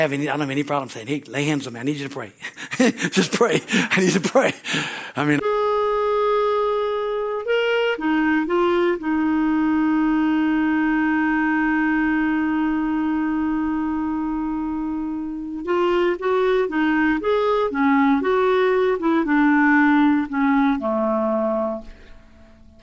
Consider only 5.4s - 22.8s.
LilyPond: \new Staff \with { instrumentName = "clarinet" } { \time 4/4 \tempo 4 = 117 gis'1 | ais'4 dis'4 f'4 dis'4~ | dis'1~ | dis'1~ |
dis'1 | f'4 fis'4 dis'4 gis'4 | cis'4 fis'4. e'8 d'4~ | d'4 cis'4 a2 | }